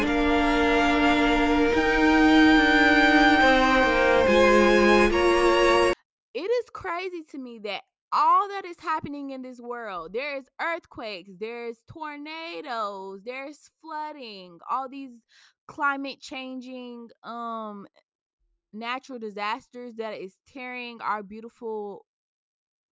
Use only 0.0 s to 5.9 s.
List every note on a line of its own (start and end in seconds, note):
0.00 1.72 A#3
0.00 1.69 D4
0.00 1.75 F5
0.07 3.40 A#4
1.69 4.23 D#4
1.69 2.56 D#4
1.69 4.26 G5
2.56 3.41 D4
3.40 3.83 C4
3.40 5.09 C5
3.83 4.25 A#3
4.26 5.10 G#3
4.26 5.93 F4
4.26 5.11 G#5
5.10 5.93 A#3
5.10 5.93 C#5
5.10 5.93 A#5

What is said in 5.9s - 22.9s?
It is crazy to me that all that is happening in this world there's earthquakes there's tornadoes there's flooding all these climate changing um natural disasters that is tearing our beautiful